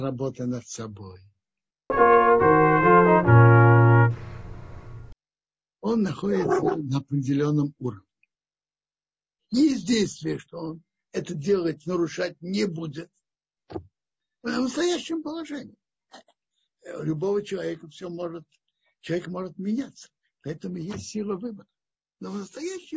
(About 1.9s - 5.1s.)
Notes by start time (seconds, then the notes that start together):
1.90 A#4 C#5
1.96 A#3 F4
2.39 D#3 F#4 C5
2.81 F3 F4 A4
3.05 D#4
3.22 A#2 C#4 F4 A#4